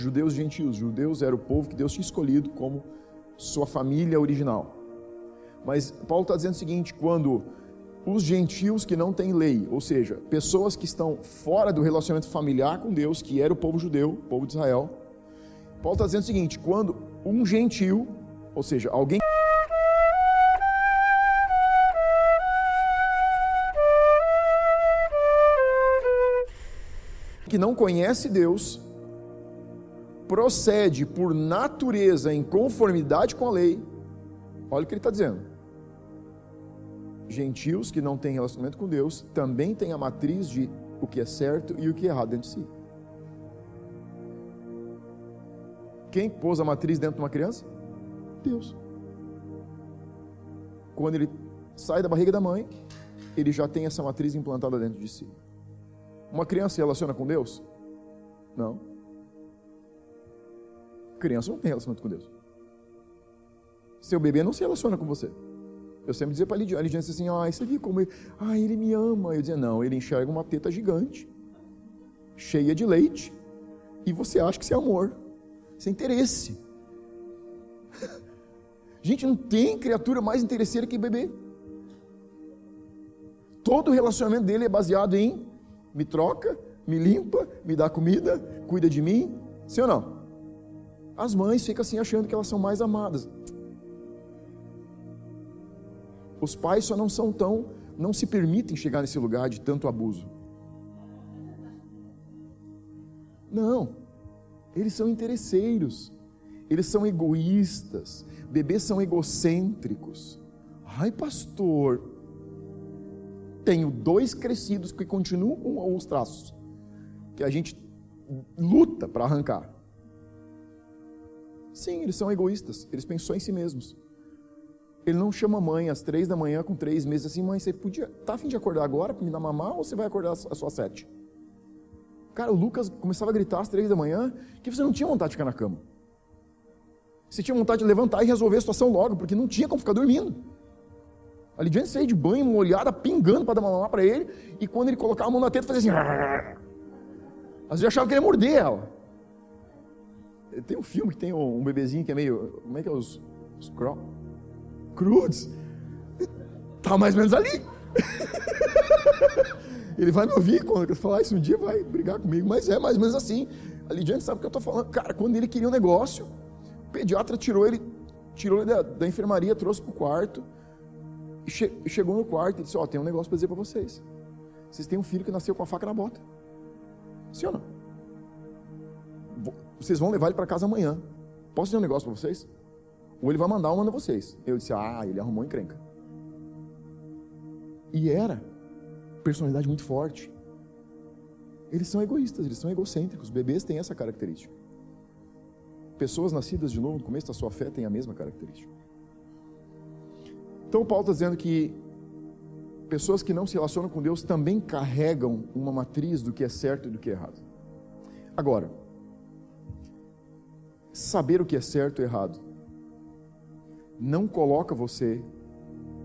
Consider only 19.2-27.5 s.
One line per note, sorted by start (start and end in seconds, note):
19.20 19.65 D#5
19.70 20.11 E5
20.11 20.57 F#5
20.59 21.47 G5
21.47 21.92 F#5
21.93 22.38 E5
22.38 23.74 F#5
23.74 24.19 D5
24.19 25.09 E5
25.11 25.56 D5
25.56 26.01 C5
26.02 26.47 B4